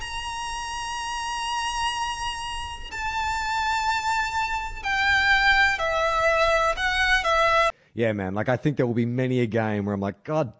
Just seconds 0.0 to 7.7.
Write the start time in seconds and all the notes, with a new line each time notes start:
0.00 A#5
2.91 A5
4.83 G5
5.78 E5
6.77 F#5
7.24 E5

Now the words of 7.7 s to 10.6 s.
yeah, man, like I think there will be many a game where I'm like, God